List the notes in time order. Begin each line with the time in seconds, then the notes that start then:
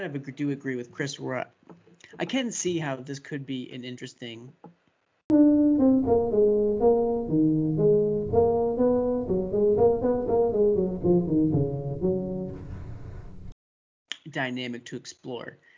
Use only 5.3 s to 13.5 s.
5.30 D4
5.78 C4
6.06 A#3
6.31 G#3
6.80 A#3
7.28 D#3
7.77 G#3
8.32 A#3
8.77 B3
9.28 F#3
9.52 G#3
9.77 A#3
10.01 B3
10.27 A#3
10.52 G#3
10.75 F#3
11.04 F3
11.27 D#3
11.52 C#3
12.01 F#3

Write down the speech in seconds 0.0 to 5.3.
of do agree with Chris. Where I, I can see how this could be an interesting